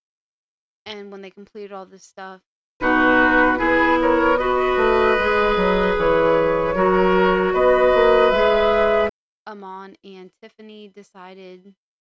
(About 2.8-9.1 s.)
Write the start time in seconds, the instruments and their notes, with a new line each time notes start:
2.80 bassoon B2, clarinet D#4, oboe F#4, flute B4
3.56 bassoon B3, clarinet E4, oboe G#4
4.01 oboe A#4, flute C#5
4.36 clarinet F#4, oboe B4, flute D#5
4.76 bassoon A3
5.18 bassoon G#3, clarinet G#4
5.56 bassoon F#3
5.98 bassoon E3, flute C#5
6.74 bassoon F#3, clarinet F#4, oboe A#4
7.53 bassoon B3, oboe B4, flute D#5
7.94 bassoon A#3
8.30 bassoon G#3, clarinet G#4, flute E5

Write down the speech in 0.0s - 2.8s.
And when they completed all this stuff,